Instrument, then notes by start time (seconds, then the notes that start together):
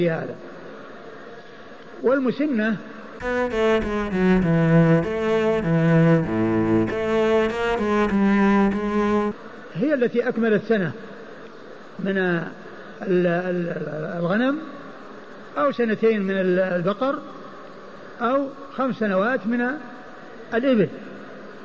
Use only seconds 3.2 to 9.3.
cello
3.21 B3
3.51 A3
3.83 G#3
4.11 F#3
4.42 E3
5.03 A3
5.63 E3
6.26 A2
6.90 A3
7.50 A#3
7.78 G#3
8.10 G3
8.72 G#3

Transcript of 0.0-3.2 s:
في هذا. والمسنة